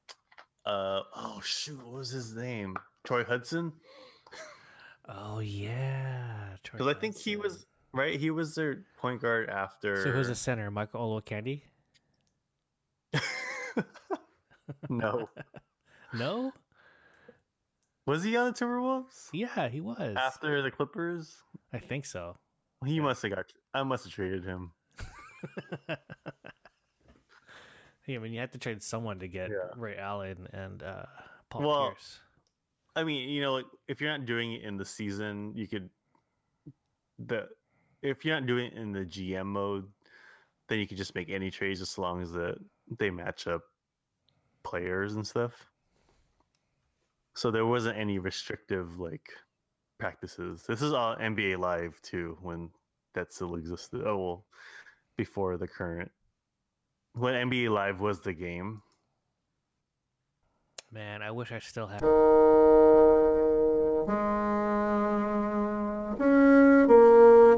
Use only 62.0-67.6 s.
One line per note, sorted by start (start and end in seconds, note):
62.01 64.06 D#3
64.06 66.15 G#3
66.18 66.87 C#4
66.87 67.57 A#3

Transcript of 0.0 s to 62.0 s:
Uh oh shoot, what was his name? Troy Hudson? Oh yeah, Because I think he was right. He was their point guard after. So who's the center? Michael Olowokandi? no? No. Was he on the Timberwolves Yeah, he was. after the Clippers? I think so. He must have got. I must have traded him. Yeah, I mean, you had to trade someone to get Yeah. Ray Allen and uh, Paul Well, Pierce. I mean, you know, like if you're not doing it in the season, you could. The if you're not doing it in the GM mode, then you could just make any trades as long as that they match up players and stuff. So there wasn't any restrictive like practices. This is all NBA Live too, when that still existed. Oh well, before the current when NBA Live was the game. Man, I wish I still had.